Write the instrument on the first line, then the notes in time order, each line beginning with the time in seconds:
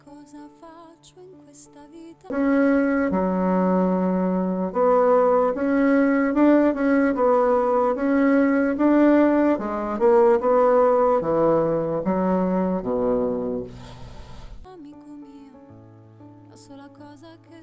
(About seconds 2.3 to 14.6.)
bassoon
2.30 C#4
3.10 F#3
4.72 B3
5.54 C#4
6.34 D4
6.74 C#4
7.15 B3
7.95 C#4
8.77 D4
9.58 G#3
9.99 A#3
10.40 B3
11.20 E3
12.04 F#3
12.82 B2